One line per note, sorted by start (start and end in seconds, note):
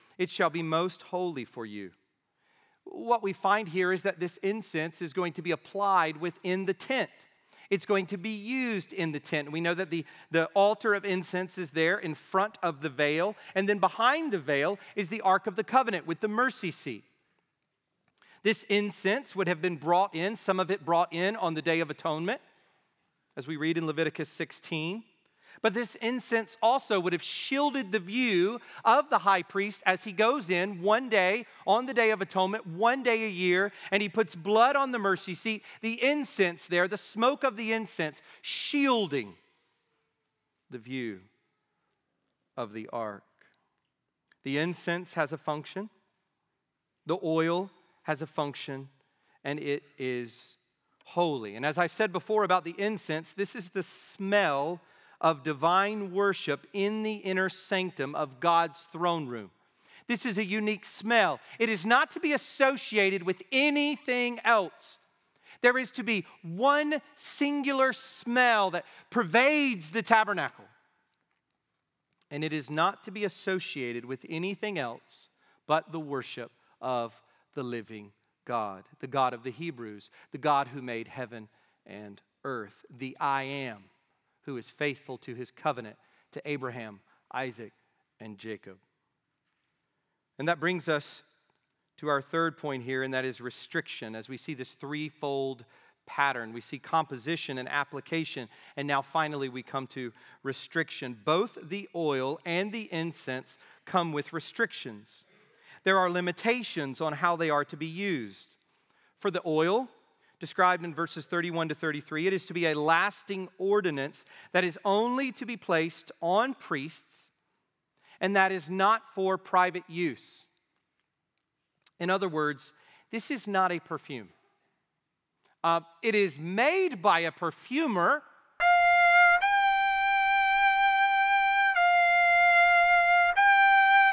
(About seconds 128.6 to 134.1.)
128.60 129.39 F5
129.41 131.75 G5
131.75 133.33 F5
133.35 134.12 G5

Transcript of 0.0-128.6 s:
It shall be most holy for you. What we find here is that this incense is going to be applied within the tent. It's going to be used in the tent. We know that the, the altar of incense is there in front of the veil, and then behind the veil is the Ark of the Covenant with the mercy seat. This incense would have been brought in, some of it brought in on the Day of Atonement, as we read in Leviticus 16. But this incense also would have shielded the view of the high priest as he goes in one day on the Day of Atonement, one day a year, and he puts blood on the mercy seat. The incense there, the smoke of the incense, shielding the view of the ark. The incense has a function, the oil has a function, and it is holy. And as I said before about the incense, this is the smell of divine worship in the inner sanctum of God's throne room. This is a unique smell. It is not to be associated with anything else. There is to be one singular smell that pervades the tabernacle. And it is not to be associated with anything else but the worship of the living God, the God of the Hebrews, the God who made heaven and earth, the I am who is faithful to his covenant to Abraham, Isaac, and Jacob. And that brings us to our third point here, and that is restriction. As we see this threefold pattern, we see composition and application, and now finally we come to restriction. Both the oil and the incense come with restrictions. There are limitations on how they are to be used. For the oil, described in verses 31 to 33, it is to be a lasting ordinance that is only to be placed on priests and that is not for private use. In other words, this is not a perfume. Uh, it is made by a perfumer.